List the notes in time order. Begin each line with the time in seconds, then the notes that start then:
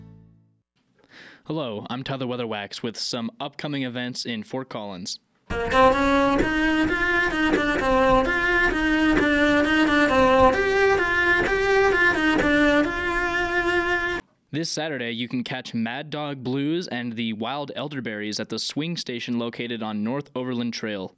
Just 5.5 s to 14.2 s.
5.50 A#3
5.71 C4
5.92 C#4
6.42 D#4
6.88 F4
7.31 D#4
7.56 D4
7.79 C4
8.25 F4
8.71 D#4
9.19 D4
9.64 D#4
9.87 D4
10.09 C4
10.53 G4
10.98 F4
11.46 G4
11.92 F4
12.15 D#4
12.41 D4
12.84 F4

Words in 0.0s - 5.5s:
Hello, I'm Tyler Weatherwax with some upcoming events in Fort Collins.